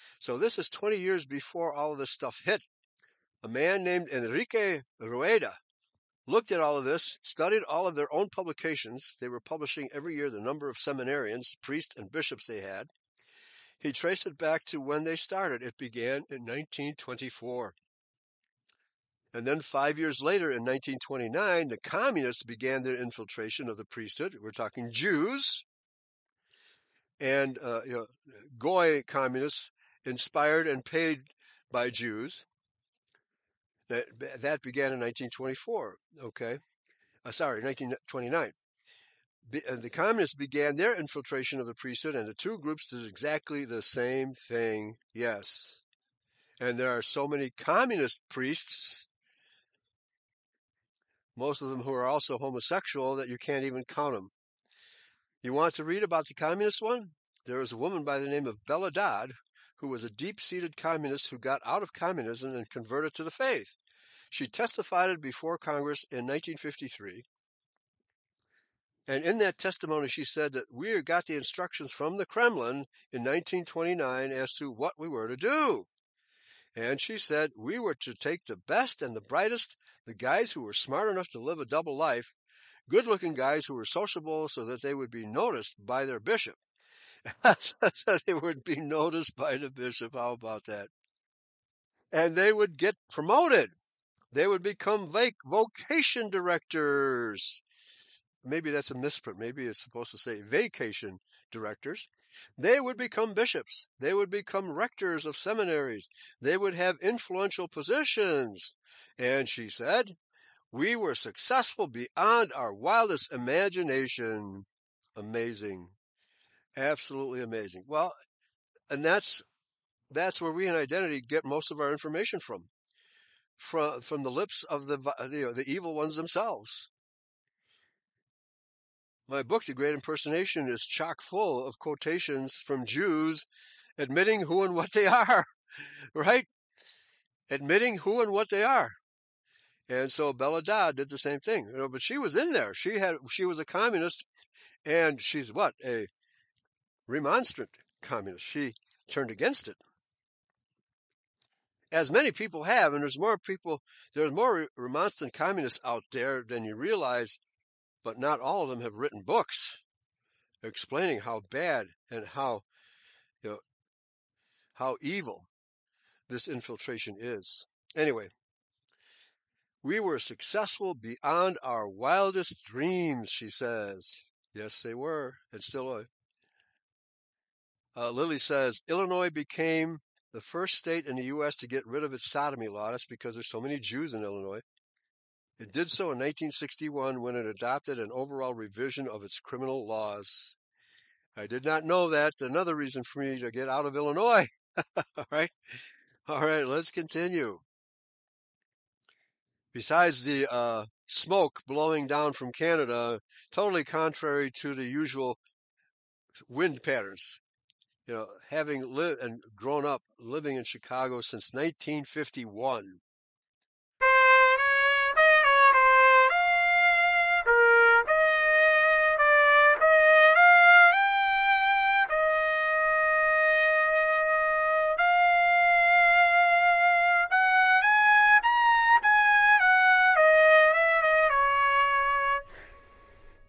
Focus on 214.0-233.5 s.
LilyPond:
\new Staff \with { instrumentName = "trumpet" } { \time 4/4 \tempo 4 = 104 c''4 cis''4 dis''8 cis''8 c''4 | f''2 ais'4 dis''4~ | dis''4 d''4 dis''4 f''4 | g''2 dis''2~ |
dis''2. f''4~ | f''2. fis''4 | gis''4 ais''4 gis''4 fis''4 | dis''4 e''8 dis''8 cis''2 | }